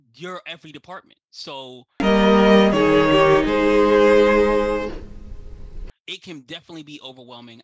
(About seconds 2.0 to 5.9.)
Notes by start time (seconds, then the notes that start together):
2.00 G3 A#3 A#4 D#5
2.72 D#3 D#4 G#4 C#5
3.11 G4
3.45 G#3 G#4 C5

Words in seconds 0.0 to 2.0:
you're every department. So